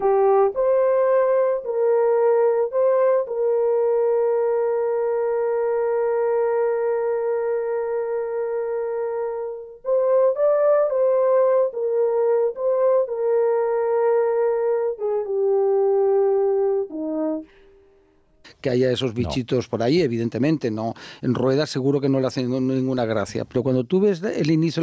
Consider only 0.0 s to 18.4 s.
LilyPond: \new Staff \with { instrumentName = "horn" } { \time 4/4 \tempo 4 = 110 g'4 c''2 ais'4~ | ais'4 c''4 ais'2~ | ais'1~ | ais'1~ |
ais'2 c''4 d''4 | c''4. ais'4. c''4 | ais'2.~ ais'8 gis'8 | g'2. dis'4 | }